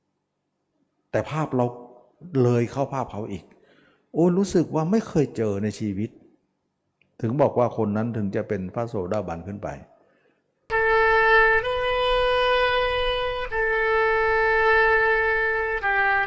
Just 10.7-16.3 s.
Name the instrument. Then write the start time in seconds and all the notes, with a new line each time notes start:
oboe
10.70 A4
11.62 B4
13.50 A4
15.81 G4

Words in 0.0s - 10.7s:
แต่ภาพเราเลยเข้าภาพเขาอีกโอ้รู้สึกว่าไม่เคยเจอในชีวิตถึงบอกว่าคนนั้นถึงจะเป็นพระโสดาบันขึ้นไป